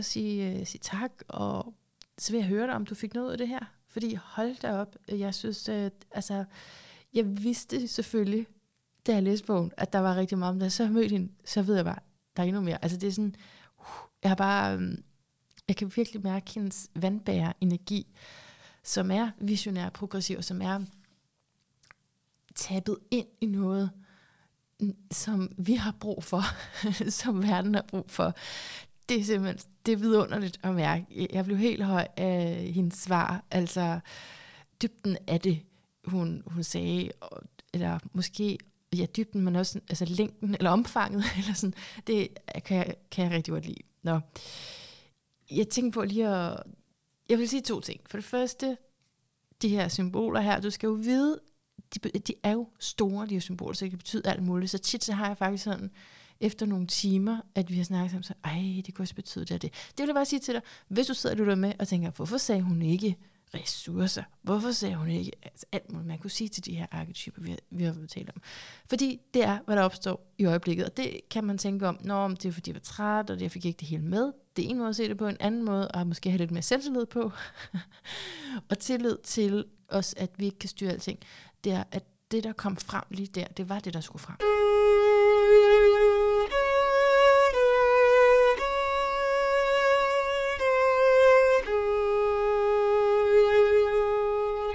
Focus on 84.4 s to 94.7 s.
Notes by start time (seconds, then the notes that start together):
84.40 G#4
86.50 C#5
87.53 B4
88.58 C#5
90.58 C5
91.65 G#4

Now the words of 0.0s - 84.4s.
og sige, øh, sige tak, og så vil jeg høre dig, om du fik noget af det her. Fordi hold da op, øh, jeg synes, at, altså, jeg vidste selvfølgelig, da jeg læste bogen, at der var rigtig meget men da jeg Så mødte hende, så ved jeg bare, der er endnu mere. Altså det er sådan, uh, jeg har bare, øhm, jeg kan virkelig mærke hendes vandbærer energi, som er visionær og progressiv, og som er tabet ind i noget, som vi har brug for, som verden har brug for. Det er simpelthen, det er vidunderligt at mærke. Jeg blev helt høj af hendes svar, altså dybden af det, hun, hun sagde, eller måske ja, dybden, men også altså længden, eller omfanget, eller sådan, det kan jeg, kan jeg rigtig godt lide. Nå jeg tænkte på lige at... Jeg vil sige to ting. For det første, de her symboler her, du skal jo vide, de, de er jo store, de her symboler, så det kan betyde alt muligt. Så tit så har jeg faktisk sådan, efter nogle timer, at vi har snakket sammen, så ej, det kunne også betyde det og det. Det vil jeg bare sige til dig, hvis du sidder og lytter med og tænker, hvorfor sagde hun ikke ressourcer? Hvorfor sagde hun ikke altså alt muligt, man kunne sige til de her arketyper, vi har, vi har talt om? Fordi det er, hvad der opstår i øjeblikket, og det kan man tænke om, når det er fordi, jeg var træt, og jeg fik ikke det hele med. Det er en måde at se det på, en anden måde, og måske have lidt mere selvtillid på, og tillid til os, at vi ikke kan styre alting, det er, at det, der kom frem lige der, det var det, der skulle frem